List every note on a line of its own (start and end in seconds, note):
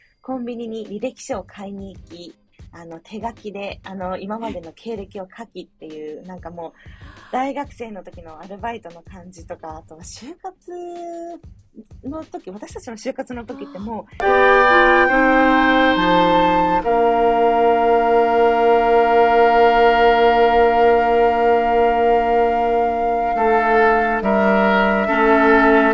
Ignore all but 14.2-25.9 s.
14.20 15.09 B3
14.20 14.65 G4
14.20 15.07 D5
14.20 15.95 G5
14.70 15.09 F4
15.08 15.96 C4
15.08 16.83 D#4
15.08 16.82 C5
15.95 16.83 F3
15.95 16.82 A5
16.83 23.35 A#3
16.83 25.07 D4
16.83 23.35 A#4
16.83 24.22 F5
23.35 24.21 A3
23.35 24.23 A4
24.21 25.08 G3
24.21 25.07 A#4
24.21 25.93 E5
25.07 25.93 A3
25.07 25.93 C#4
25.07 25.93 A4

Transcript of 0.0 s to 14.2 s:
コンビニに履歴書を買いに行きあの手書きであの今までの経歴を書きっていうなんかもう大学生の時のアルバイトの感じとかあとは就活の時私たちの就活の時ってもう